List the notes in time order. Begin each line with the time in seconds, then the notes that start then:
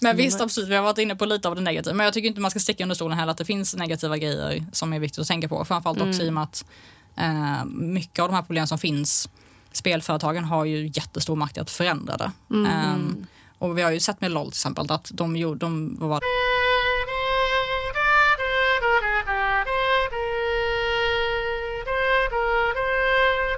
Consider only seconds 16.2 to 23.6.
16.21 B4
17.06 C5
17.94 D5
18.38 C5
18.81 A#4
19.01 G#4
19.26 G4
19.65 C5
20.11 A#4
21.86 C5
22.31 A#4
22.74 C5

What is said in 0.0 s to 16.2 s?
Men visst, absolut, vi har varit inne på lite av det negativa. Men jag tycker inte man ska sticka under stolen heller att det finns negativa grejer som är viktigt att tänka på. Framförallt också Mm. i och med att eh, mycket av de här problemen som finns spelföretagen har ju jättestor makt att förändra det. Mm. Ehm, och vi har ju sett med LOL till exempel att de gjorde, de, vad var